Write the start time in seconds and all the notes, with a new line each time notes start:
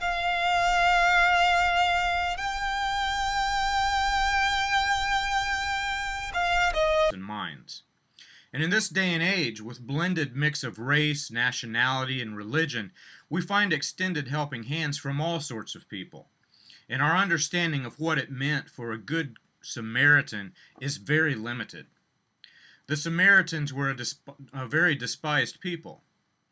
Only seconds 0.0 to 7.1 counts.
0.00 F5
2.37 G5
6.33 F5
6.73 D#5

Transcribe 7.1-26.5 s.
and minds. And in this day and age, with blended mix of race, nationality, and religion, we find extended helping hands from all sorts of people. And our understanding of what it meant for a good Samaritan is very limited. The Samaritans were a, a very despised people.